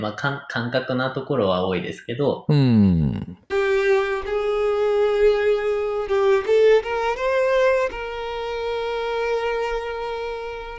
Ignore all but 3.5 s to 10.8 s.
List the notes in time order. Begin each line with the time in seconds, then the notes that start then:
3.50 G4
4.25 G#4
6.07 G4
6.46 A4
6.83 A#4
7.16 C5
7.90 A#4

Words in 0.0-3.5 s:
まあ、かん感覚なところは多いですけど、うん。